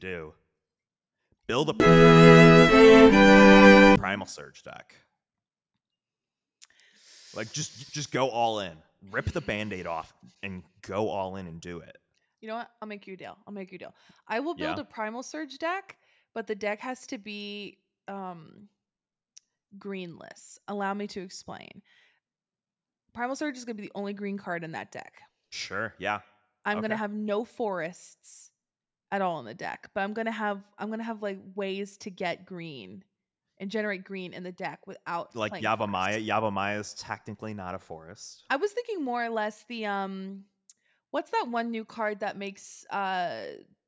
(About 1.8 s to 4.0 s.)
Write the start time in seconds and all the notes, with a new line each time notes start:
1.80 E3 B3 G#4 E5
2.68 A3 C4 A4
3.09 G3 D4 B4 G5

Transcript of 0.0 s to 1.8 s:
do. Build a Mhm.